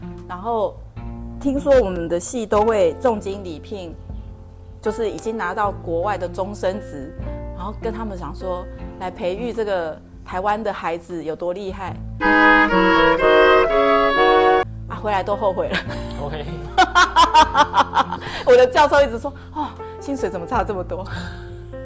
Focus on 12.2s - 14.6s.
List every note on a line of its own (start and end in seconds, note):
12.20 12.71 G#3
12.20 12.68 D#4
12.20 12.68 G#4
12.20 12.68 B4
12.68 12.93 F#3
12.68 13.17 E4
12.68 13.17 A#4
12.68 13.18 C#5
12.93 13.18 E3
13.17 13.67 D#3
13.17 13.66 F#4
13.17 13.66 C5
13.17 13.62 D#5
13.62 14.15 C#3
13.62 14.13 G#4
13.62 14.11 E5
13.69 14.63 C#5
14.13 14.63 D#3
14.13 14.62 F#4
14.13 14.63 F#5